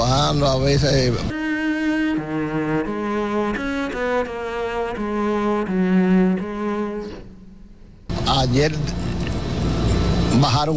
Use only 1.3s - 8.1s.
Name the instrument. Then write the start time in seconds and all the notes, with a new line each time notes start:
cello
1.30 D#4
2.17 D#3
2.85 G#3
3.56 C#4
3.93 B3
4.25 A#3
4.97 G#3
5.67 F#3
6.40 G#3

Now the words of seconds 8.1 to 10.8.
ayer bajaron